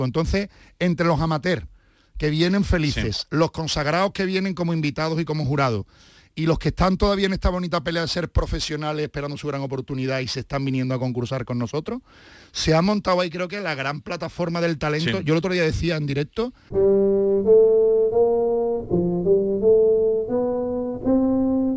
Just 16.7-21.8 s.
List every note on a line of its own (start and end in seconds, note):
16.73 17.45 G3
17.45 18.11 A3
18.11 18.83 A#3
18.90 19.24 F3
19.24 19.60 G3
19.60 20.28 A3
20.28 21.00 B3
21.04 21.76 C4